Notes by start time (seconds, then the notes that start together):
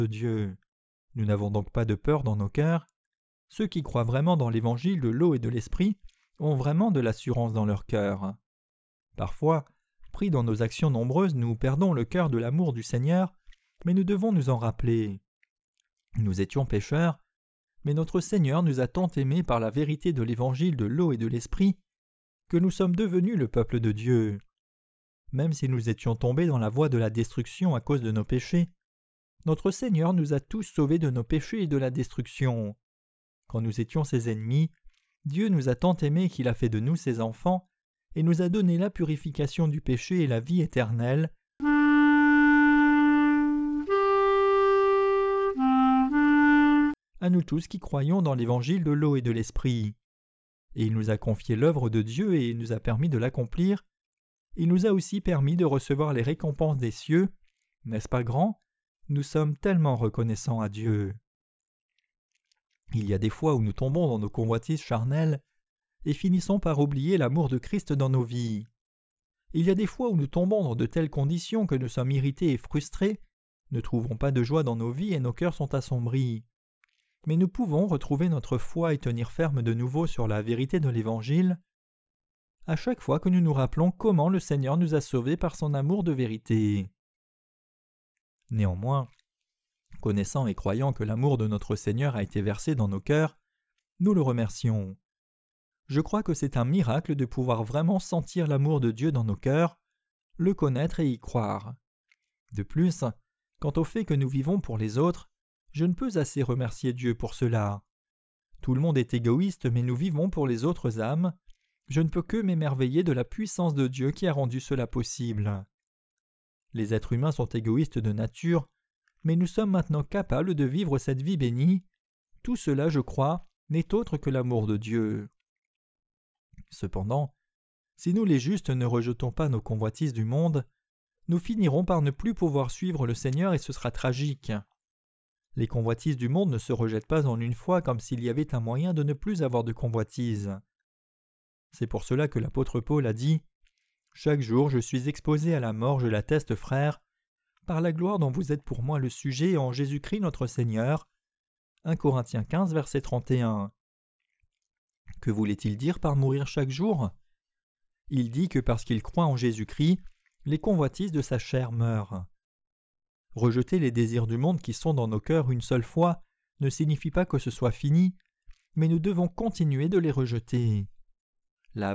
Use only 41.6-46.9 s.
41.60 D4
43.86 G4
45.55 C4
46.09 D4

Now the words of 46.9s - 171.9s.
à nous tous qui croyons dans l'évangile de l'eau et de l'esprit. Et il nous a confié l'œuvre de Dieu et il nous a permis de l'accomplir. Il nous a aussi permis de recevoir les récompenses des cieux. N'est-ce pas grand? Nous sommes tellement reconnaissants à Dieu. Il y a des fois où nous tombons dans nos convoitises charnelles et finissons par oublier l'amour de Christ dans nos vies. Il y a des fois où nous tombons dans de telles conditions que nous sommes irrités et frustrés, ne trouvons pas de joie dans nos vies et nos cœurs sont assombris. Mais nous pouvons retrouver notre foi et tenir ferme de nouveau sur la vérité de l'Évangile à chaque fois que nous nous rappelons comment le Seigneur nous a sauvés par son amour de vérité. Néanmoins, connaissant et croyant que l'amour de notre Seigneur a été versé dans nos cœurs, nous le remercions. Je crois que c'est un miracle de pouvoir vraiment sentir l'amour de Dieu dans nos cœurs, le connaître et y croire. De plus, quant au fait que nous vivons pour les autres, je ne peux assez remercier Dieu pour cela. Tout le monde est égoïste, mais nous vivons pour les autres âmes. Je ne peux que m'émerveiller de la puissance de Dieu qui a rendu cela possible. Les êtres humains sont égoïstes de nature, mais nous sommes maintenant capables de vivre cette vie bénie. Tout cela, je crois, n'est autre que l'amour de Dieu. Cependant, si nous les justes ne rejetons pas nos convoitises du monde, nous finirons par ne plus pouvoir suivre le Seigneur et ce sera tragique. Les convoitises du monde ne se rejettent pas en une fois comme s'il y avait un moyen de ne plus avoir de convoitises. C'est pour cela que l'apôtre Paul a dit chaque jour je suis exposé à la mort, je l'atteste, frère, par la gloire dont vous êtes pour moi le sujet en Jésus-Christ notre Seigneur. 1 Corinthiens 15, verset 31. Que voulait-il dire par mourir chaque jour? Il dit que parce qu'il croit en Jésus-Christ, les convoitises de sa chair meurent. Rejeter les désirs du monde qui sont dans nos cœurs une seule fois ne signifie pas que ce soit fini, mais nous devons continuer de les rejeter. La